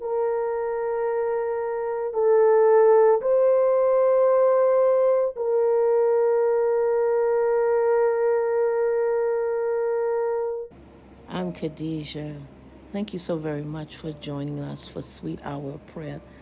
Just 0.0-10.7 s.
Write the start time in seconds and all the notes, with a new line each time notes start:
0.00 A#4
2.13 A4
3.21 C5
5.36 A#4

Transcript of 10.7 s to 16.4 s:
I'm Khadijah. Thank you so very much for joining us for Sweet Hour of Prayer